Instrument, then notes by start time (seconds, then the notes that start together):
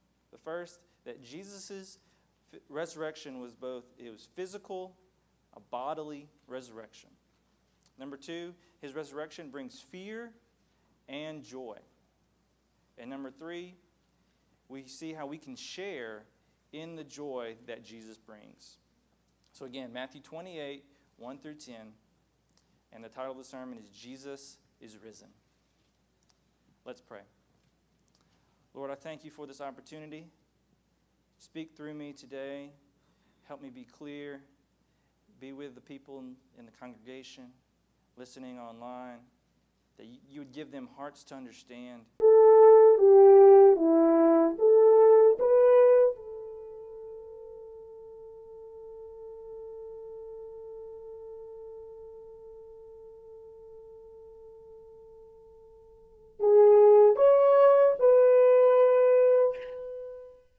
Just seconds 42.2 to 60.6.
horn
42.20 A4
42.98 G4
43.76 E4
44.58 A4
45.39 B4
46.15 A4
56.39 G#4
57.16 C#5
57.99 B4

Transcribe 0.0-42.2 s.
The first, that Jesus' resurrection was both, it was physical, a bodily resurrection. Number two, his resurrection brings fear and joy. And number three, we see how we can share in the joy that Jesus brings. So again, Matthew 28, 1 through 10. And the title of the sermon is Jesus is Risen. Let's pray. Lord, I thank you for this opportunity. Speak through me today. Help me be clear. Be with the people in, the congregation, listening online, that you would give them hearts to understand